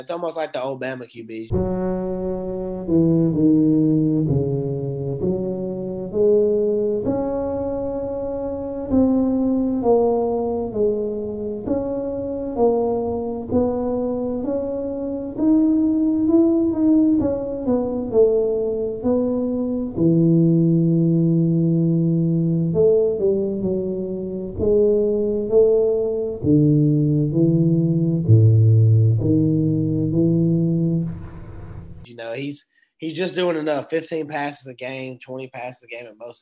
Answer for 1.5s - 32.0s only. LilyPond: \new Staff \with { instrumentName = "tuba" } { \time 4/4 \tempo 4 = 65 fis4. e8 dis4 cis4 | fis4 gis4 cis'2 | c'4 ais4 gis4 cis'4 | ais4 b4 cis'4 dis'4 |
e'8 dis'8 cis'8 b8 a4 b4 | e2. a8 g8 | fis4 gis4 a4 d4 | e4 a,4 dis4 e4 | }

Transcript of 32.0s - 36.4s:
You know he's he's just doing enough. 15 passes a game, 20 passes a game at most.